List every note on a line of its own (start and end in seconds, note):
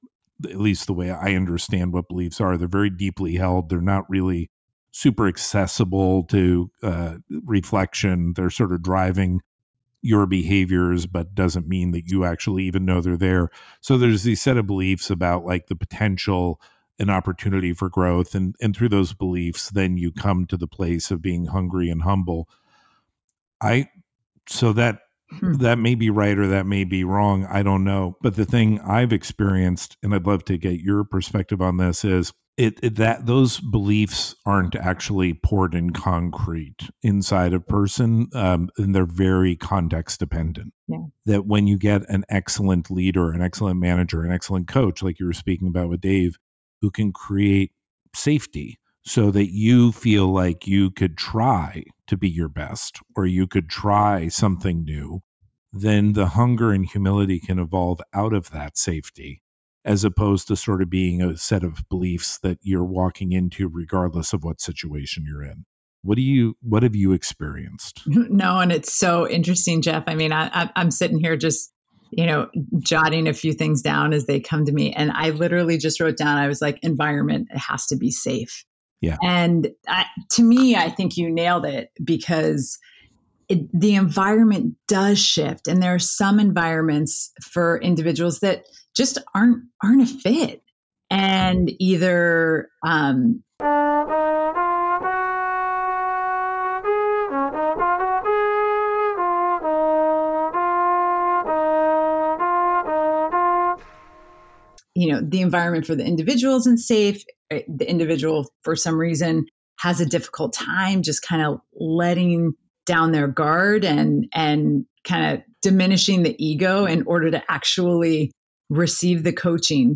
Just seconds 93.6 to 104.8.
93.60 94.06 D4
94.08 94.54 D#4
94.54 95.01 F4
95.03 96.83 F#4
96.83 97.29 G#4
97.29 97.52 C#4
97.53 97.76 D#4
97.79 97.99 F4
97.99 98.22 F#4
98.24 99.16 G#4
99.17 99.61 F4
99.61 100.53 D#4
100.53 101.45 F4
101.47 102.38 D#4
102.38 102.85 F4
102.86 103.31 D#4
103.31 103.77 F4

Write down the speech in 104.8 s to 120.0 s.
you know the environment for the individual isn't safe. Eh, the individual, for some reason, has a difficult time just kind of letting down their guard and and kind of diminishing the ego in order to actually receive the coaching.